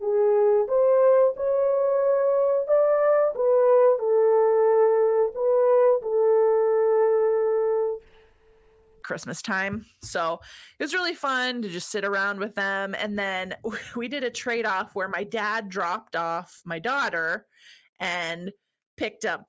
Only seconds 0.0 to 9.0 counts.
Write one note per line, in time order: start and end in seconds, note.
0.00 0.67 G#4
0.68 1.34 C5
1.36 2.67 C#5
2.67 3.34 D5
3.35 3.98 B4
3.98 5.32 A4
5.34 6.01 B4
6.02 8.02 A4